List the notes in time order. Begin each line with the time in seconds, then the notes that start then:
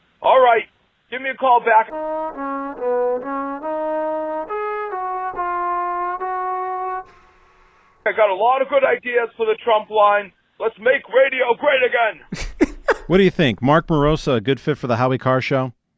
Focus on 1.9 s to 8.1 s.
1.90 D#4
2.34 C#4
2.78 B3
3.21 C#4
3.61 D#4
4.48 G#4
4.91 F#4
5.35 F4
6.19 F#4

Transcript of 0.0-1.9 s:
All right, give me a call back.